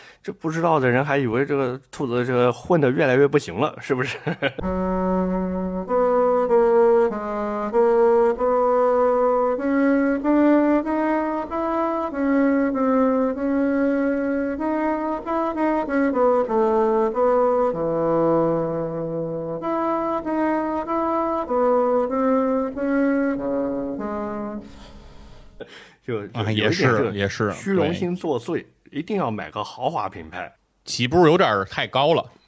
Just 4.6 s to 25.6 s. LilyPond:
\new Staff \with { instrumentName = "bassoon" } { \time 4/4 \tempo 4 = 96 fis2 b4 ais4 | gis4 ais4 b2 | cis'4 d'4 dis'4 e'4 | cis'4 c'4 cis'2 |
dis'4 e'8 dis'8 cis'8 b8 a4 | b4 e2. | e'4 dis'4 e'4 b4 | c'4 cis'4 cis4 gis4 | }